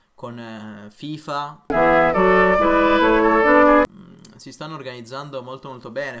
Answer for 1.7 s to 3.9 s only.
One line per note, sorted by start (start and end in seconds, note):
1.70 2.14 E3
1.70 2.14 B3
1.70 2.13 G#4
1.70 2.13 E5
2.13 2.57 F#3
2.13 2.57 F#4
2.13 2.56 A4
2.13 2.99 D5
2.58 2.99 G#3
2.58 3.42 E4
2.58 3.22 B4
2.99 3.42 A3
2.99 3.42 C#5
3.22 3.65 A4
3.42 3.85 B3
3.42 3.85 D4
3.42 3.85 D5
3.66 3.85 G#4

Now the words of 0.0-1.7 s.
con uh, FIFA.